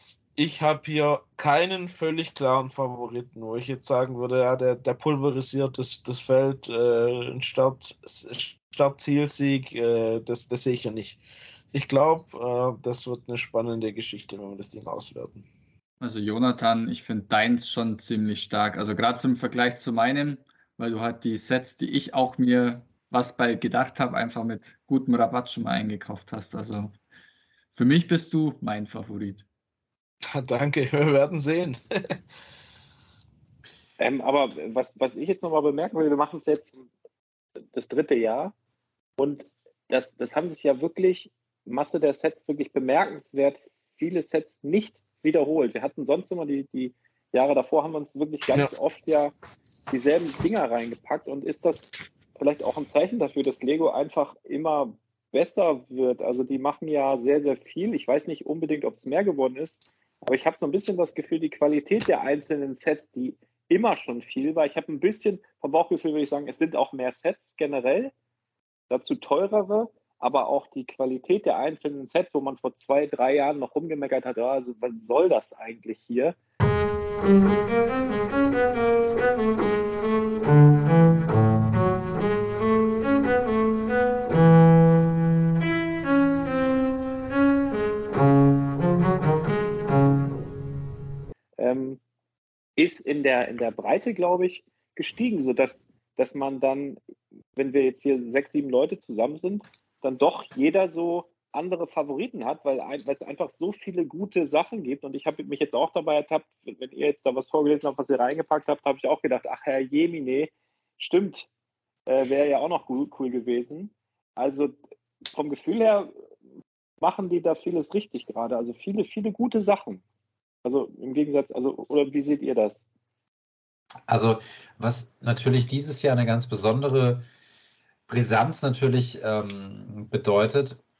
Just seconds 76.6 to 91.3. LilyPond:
\new Staff \with { instrumentName = "double bass" } { \time 4/4 \tempo 4 = 140 gis4. g8 gis8 ais8 c'8 gis8 | cis'8 b8 ais4 b8 a8 gis4 | a4 d4 e4 a,4 | fis4 gis4 a4 cis'8 b8 |
a4 b4 e2~ | e4 e'4 cis'4 c'4~ | c'4 cis'4 gis4 cis4~ | cis8 f8 fis8 dis8 gis4 cis4 | }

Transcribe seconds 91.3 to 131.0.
ähm, ist in der, in der Breite, glaube ich, gestiegen, sodass dass man dann, wenn wir jetzt hier sechs, sieben Leute zusammen sind, dann doch jeder so andere Favoriten hat, weil, es einfach so viele gute Sachen gibt. Und ich habe mich jetzt auch dabei ertappt, wenn ihr jetzt da was vorgelesen habt, was ihr reingepackt habt, habe ich auch gedacht, ach Herr Jemine, stimmt, äh, wäre ja auch noch cool, cool gewesen. Also vom Gefühl her machen die da vieles richtig gerade. Also viele, viele gute Sachen. Also im Gegensatz, also, oder wie seht ihr das? Also, was natürlich dieses Jahr eine ganz besondere Brisanz natürlich ähm, bedeutet,